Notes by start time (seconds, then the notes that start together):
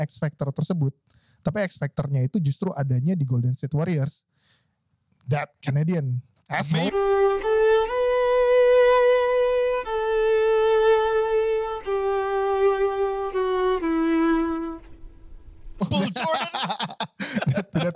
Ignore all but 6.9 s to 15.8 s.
6.90 G4
7.42 A4
7.88 B4
9.84 A4
11.84 G4
13.32 F#4
13.80 E4